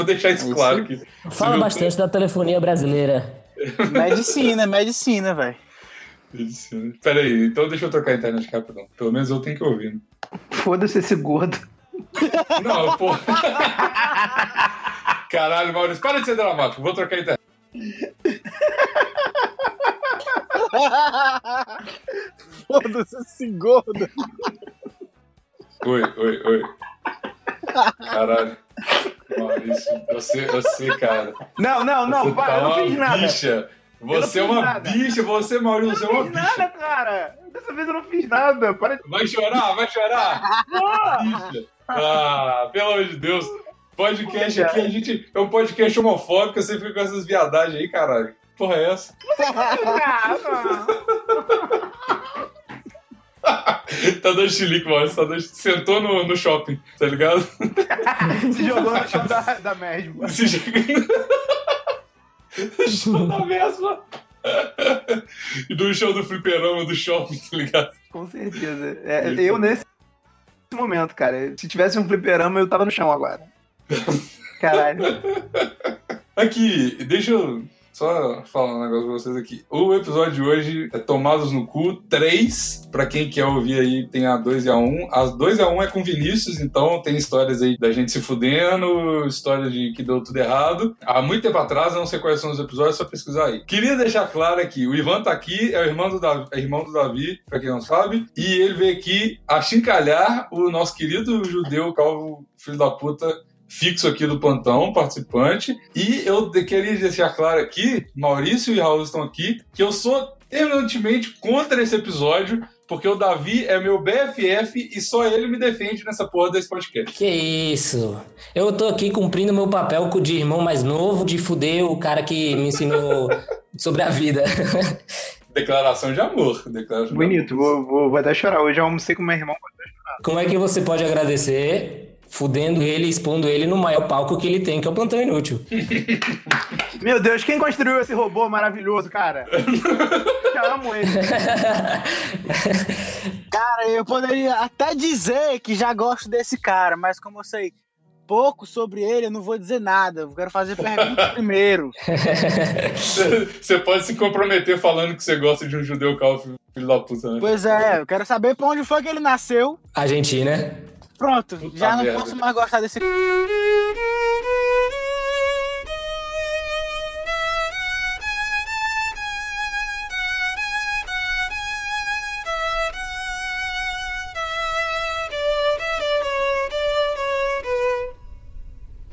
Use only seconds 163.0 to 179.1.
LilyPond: \new Staff \with { instrumentName = "violin" } { \time 4/4 \tempo 4 = 127 fis'4 gis'4 ais'4 b'4 | cis''2 dis''2~ | dis''4 e''4 fis''4 gis''4 | a''4 gis''2 fis''4 |
gis''4 fis''4 gis''2 | e''4 fis''2. | e''2 d''4 e''8 d''8 | cis''4 d''4 cis''4 b'4 | }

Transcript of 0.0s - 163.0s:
deixar isso é claro. Que, Fala bastante da telefonia brasileira. Medicina, medicina, velho. Medicina. Pera aí, então deixa eu trocar a internet rapidão. Pelo menos eu tenho que ouvir. Foda-se esse gordo. Não, pô. Caralho, Maurício, para de ser dramático. Vou trocar a internet. Foda-se esse gordo. Oi, oi, oi. Caralho. Maurício, você, você, cara. Não, não, não, você para, tá eu não fiz nada. Bicha. Você é uma nada. bicha, você, Maurício, você é uma bicha. Eu não fiz nada, cara. Dessa vez eu não fiz nada. Para. Vai chorar, vai chorar. bicha. Ah, pelo amor de Deus. Podcast aqui, a gente é um podcast homofóbico, você fica com essas viadagens aí, caralho. Porra é essa? tá dando chilique, Maurício. Tá dando... Sentou no, no shopping, tá ligado? Se jogou no chão da, da mesma. Se jogou chão da mesma. e no show do fliperama do shopping, tá ligado? Com certeza. É, eu nesse momento, cara. Se tivesse um fliperama, eu tava no chão agora. Caralho. Aqui, deixa eu só falar um negócio pra vocês aqui. O episódio de hoje é Tomados no Cu 3. Pra quem quer ouvir aí, tem a 2 e a 1. As 2 e a 1 é com Vinícius, então tem histórias aí da gente se fudendo, história de que deu tudo errado. Há muito tempo atrás, não sei quais são os episódios, é só pesquisar aí. Queria deixar claro aqui: o Ivan tá aqui, é o irmão do Davi, é irmão do Davi pra quem não sabe, e ele veio aqui achincalhar o nosso querido judeu calvo filho da puta fixo aqui do plantão, participante. E eu queria deixar claro aqui, Maurício e Raul estão aqui, que eu sou terminantemente contra esse episódio, porque o Davi é meu BFF e só ele me defende nessa porra desse podcast. Que isso. Eu tô aqui cumprindo meu papel de irmão mais novo, de fuder o cara que me ensinou sobre a vida. Declaração de amor. Declaração Bonito, de amor. Vou, vou, vou até chorar. Hoje eu almocei com meu irmão, vou até chorar. Como é que você pode agradecer fudendo ele, expondo ele no maior palco que ele tem, que é o plantão inútil? Meu Deus, quem construiu esse robô maravilhoso, cara? Eu amo ele. Cara, eu poderia até dizer que já gosto desse cara, mas como eu sei pouco sobre ele, eu não vou dizer nada. Eu quero fazer perguntas primeiro. Você pode se comprometer falando que você gosta de um judeu calvo, filho da puta, né? Pois é, eu quero saber pra onde foi que ele nasceu. Argentina. Pronto, Puta já não merda. posso mais gostar desse